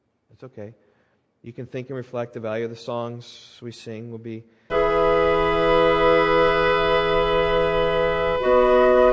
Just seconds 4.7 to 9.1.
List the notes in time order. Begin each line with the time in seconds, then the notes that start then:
4.70 E3 G#4 B4 E5
8.40 B3 F#4 D#5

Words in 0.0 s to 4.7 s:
It's okay. You can think and reflect. The value of the songs we sing will be,